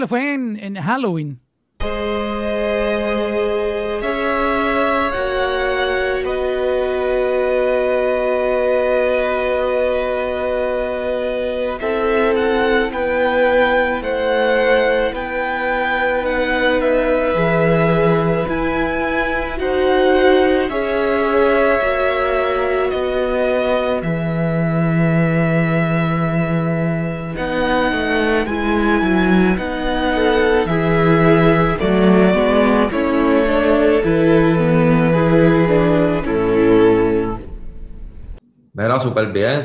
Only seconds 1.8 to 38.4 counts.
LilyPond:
<<
  \new Staff \with { instrumentName = "violin" } { \time 4/4 \tempo 4 = 54 dis''2 e''4 fis''4 | dis''1~ | dis''4 e''8 fis''8 g''4 fis''4 | g''4 fis''8 e''4. gis''4 |
fis''4 e''2 dis''4 | e''2. fis''4 | gis''4 fis''4 e''4 d''4 | cis''4 b'2 a'4 | }
  \new Staff \with { instrumentName = "violin" } { \time 4/4 c''2 cis''2 | b'1~ | b'4 a'4 b'4 c''4 | b'1 |
c''4 cis''2 b'4~ | b'1~ | b'4. a'8 gis'4 fis'4 | e'8 a'4. gis'4 e'4 | }
  \new Staff \with { instrumentName = "viola" } { \time 4/4 gis'2. fis'4~ | fis'1~ | fis'4 e'2.~ | e'4 dis'4 gis'4 e'4 |
fis'4 gis'4 fis'2 | gis'2. dis'4 | e'4 dis'4 e'4 a8 b8 | cis'8 d'8 e'8 b8 e'8 d'8 cis'4 | }
  \new Staff \with { instrumentName = "cello" } { \time 4/4 gis2 cis'4 ais4 | b1~ | b4 c'4 b4 a4 | b2 e4 e'4 |
dis'4 cis'4 ais4 b4 | e2. b8 a8 | gis8 fis8 b4 e4 fis8 gis8 | a4 e2 a,4 | }
>>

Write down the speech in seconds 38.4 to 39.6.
Mira, súper bien,